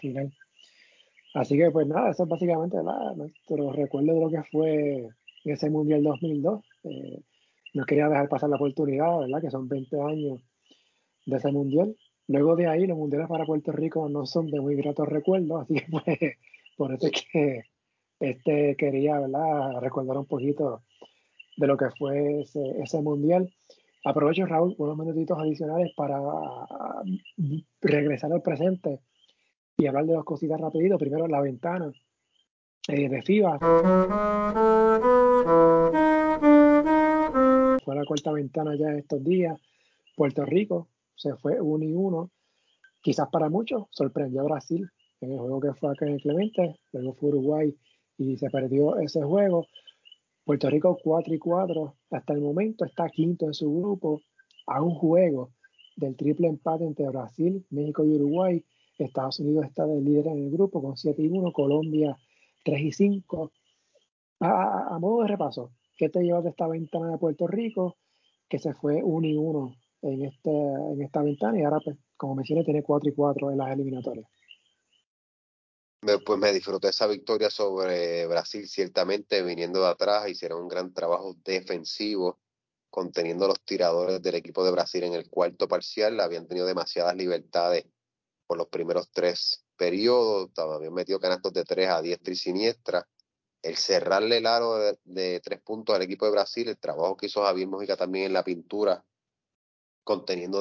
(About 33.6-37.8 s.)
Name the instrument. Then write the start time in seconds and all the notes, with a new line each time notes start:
bassoon
33.61 E3
33.82 F#3
34.08 G#3
34.53 A3
35.00 B3
35.44 E3
35.92 D#4
36.41 D4
36.84 D#4
37.33 C4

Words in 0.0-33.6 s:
final. Así que, pues nada, eso es básicamente nuestro recuerdo de lo que fue ese Mundial 2002. Eh, no quería dejar pasar la oportunidad, ¿verdad? Que son 20 años de ese Mundial. Luego de ahí, los Mundiales para Puerto Rico no son de muy gratos recuerdos, así que, pues, por eso es que este quería, ¿verdad? Recordar un poquito de lo que fue ese, ese Mundial. Aprovecho, Raúl, unos minutitos adicionales para regresar al presente y hablar de dos cositas rapidito. Primero, la ventana eh, de FIBA,